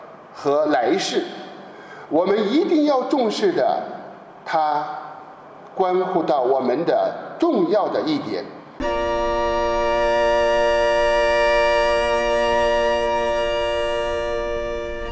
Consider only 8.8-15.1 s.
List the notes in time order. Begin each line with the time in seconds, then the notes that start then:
8.80 A#3 F4 D5 A#5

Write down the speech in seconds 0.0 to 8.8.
和来世，我们一定要重视的，它。关乎到我们的重要的一点，